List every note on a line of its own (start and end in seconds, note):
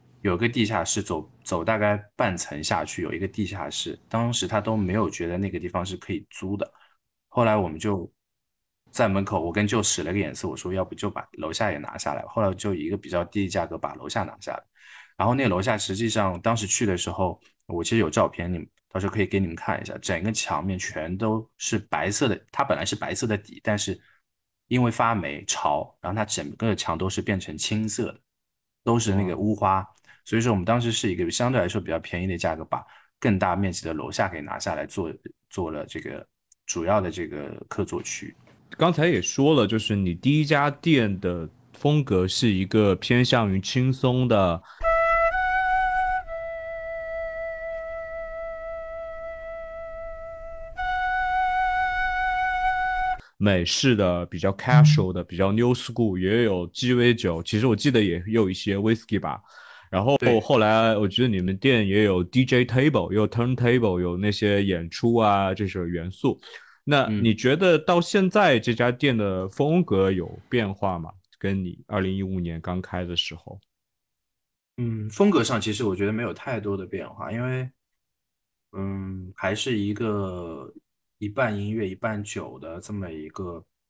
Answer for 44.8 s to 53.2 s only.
44.82 45.30 E5
45.31 46.22 F#5
46.22 50.76 E5
50.76 53.16 F#5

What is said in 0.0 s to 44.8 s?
有个地下室，走走大概半层下去有一个地下室，当时他都没有觉得那个地方是可以租的，后来我们就在门口，我跟舅使了个眼色，我说要不就把楼下也拿下来，后来就以一个比较低的价格把楼下拿下来，然后那个楼下实际上当时去的时候，我其实有照片，你们。到时候可以给你们看一下，整个墙面全都是白色的。它本来是白色的底，但是因为发霉潮，然后它整个墙都是变成青色的，都是那个乌花。所以说我们当时是一个相对来说比较便宜的价格，把更大面积的楼下给拿下来做做了这个主要的这个客座区。刚才也说了，就是你第一家店的风格是一个偏向于轻松的。